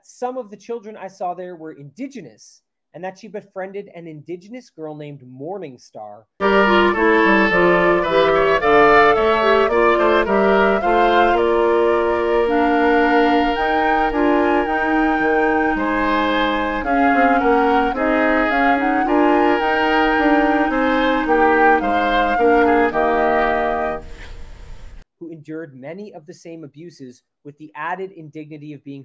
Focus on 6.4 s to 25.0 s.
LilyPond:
<<
  \new Staff \with { instrumentName = "flute" } { \time 4/4 \tempo 4 = 109 d''4 cis''4 d''4 e''4 | f''4 e''4 d''4 e''4 | f''4 d''2 f''4~ | f''4 g''4 gis''4 g''4~ |
g''4 gis''2 f''4 | fis''4 dis''4 f''8 fis''8 gis''4 | g''2 gis''4 g''4 | f''2 dis''2 | }
  \new Staff \with { instrumentName = "oboe" } { \time 4/4 ais'4 a'2 b'8 cis''8 | d''4 cis''4 d''8 c''8 ais'4 | c''4 ais'2.~ | ais'1~ |
ais'4 c''2 gis'4 | ais'4 gis'2 ais'4~ | ais'2 c''4 g'4 | c''4 ais'8 gis'8 g'2 | }
  \new Staff \with { instrumentName = "clarinet" } { \time 4/4 g'8 f'8 e'4 f'4 g'4 | a'4. g'8 f'4 g'4 | f'2. d'4~ | d'4 dis'4 f'4 dis'4~ |
dis'2. cis'4~ | cis'4 dis'4 cis'8 dis'8 f'4 | dis'1~ | dis'4 d'4 ais2 | }
  \new Staff \with { instrumentName = "bassoon" } { \time 4/4 g4 a8 g8 f4 e4 | d4 a4 ais8 a8 g4 | a4 ais2.~ | ais4 dis'4 d'4 dis'4 |
dis4 gis2 cis'8 c'8 | ais4 c'4 cis'4 d'4 | dis'4 d'4 c'4 ais4 | gis4 ais4 dis2 | }
>>